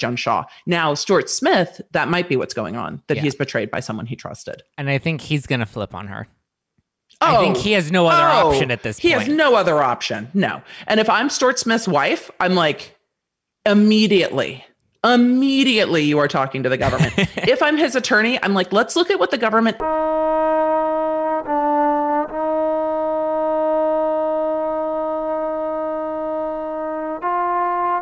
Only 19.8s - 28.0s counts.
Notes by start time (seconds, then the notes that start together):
19.80 D#4
21.46 D4
22.28 D#4
27.21 F4